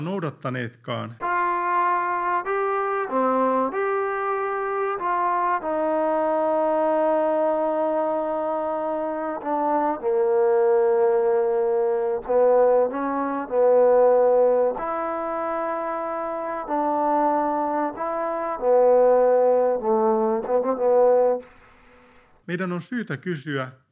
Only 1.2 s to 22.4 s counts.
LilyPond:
\new Staff \with { instrumentName = "trombone" } { \time 4/4 \tempo 4 = 95 f'2 g'4 c'4 | g'2 f'4 dis'4~ | dis'1~ | dis'4 d'4 ais2~ |
ais4. b4 cis'4 b8~ | b4. e'2~ e'8~ | e'8 d'2 e'4 b8~ | b4. a4 b16 c'16 b4 | }